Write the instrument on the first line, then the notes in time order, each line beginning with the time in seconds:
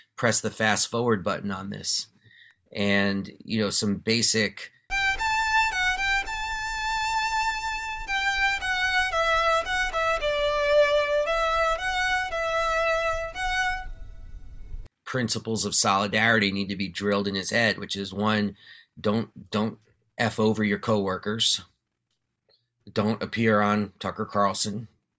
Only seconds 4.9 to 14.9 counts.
violin
4.90 G5
5.19 A5
5.71 F#5
5.97 G5
6.26 A5
8.07 G5
8.61 F#5
9.11 E5
9.65 F#5
9.93 E5
10.21 D5
11.26 E5
11.78 F#5
12.30 E5
13.33 F#5